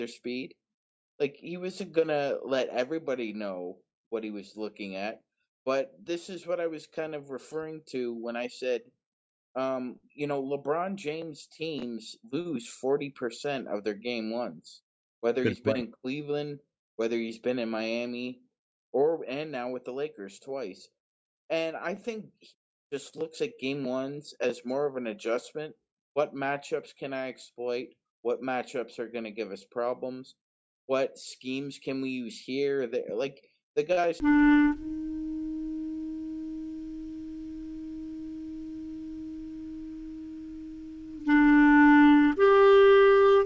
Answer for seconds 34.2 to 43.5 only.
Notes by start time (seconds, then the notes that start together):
34.20 D4
34.74 D#4
41.25 D4
42.37 G4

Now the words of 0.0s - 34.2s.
their speed. Like he wasn't gonna let everybody know what he was looking at. But this is what I was kind of referring to when I said, um, you know, LeBron James teams lose 40% of their game ones, whether Good he's been in Cleveland, whether he's been in Miami, or and now with the Lakers twice. And I think he just looks at game ones as more of an adjustment. What matchups can I exploit? What matchups are going to give us problems? What schemes can we use here? There, like the guy's